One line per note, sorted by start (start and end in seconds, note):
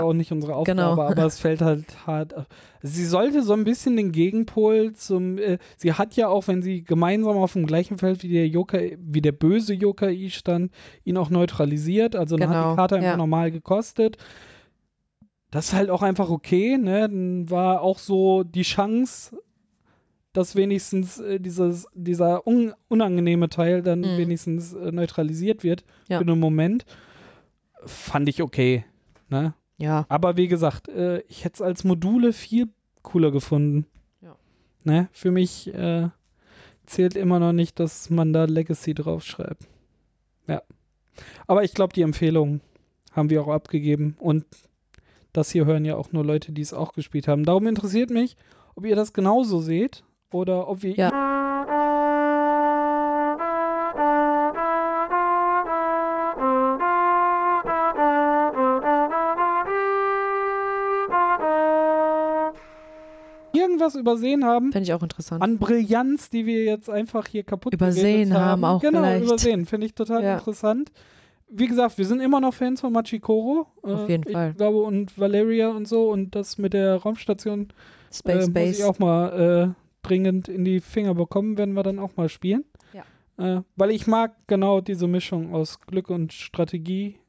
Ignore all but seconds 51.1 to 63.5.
51.10 51.67 C#4
51.68 53.38 D4
53.38 53.95 E4
53.96 54.53 D4
54.54 55.10 E4
55.10 55.65 F4
55.65 56.36 E4
56.39 56.79 C4
56.79 57.65 F4
57.66 57.95 E4
57.95 58.53 D4
58.53 58.81 C4
58.82 59.09 D4
59.09 59.36 E4
59.36 59.65 F4
59.66 61.08 G4
61.11 61.39 F4
61.40 62.54 D#4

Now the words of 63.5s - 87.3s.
irgendwas übersehen haben fände ich auch interessant. an Brillanz, die wir jetzt einfach hier kaputt Übersehen geredet haben auch Genau, vielleicht. übersehen. Finde ich total Ja. interessant. Wie gesagt, wir sind immer noch Fans von Machikoro. Auf jeden ich Fall. glaube, und Valeria und so. Und das mit der Raumstation Space äh, muss Base. ich auch mal äh, dringend in die Finger bekommen, werden wir dann auch mal spielen. Ja. Äh, weil ich mag genau diese Mischung aus Glück und Strategie.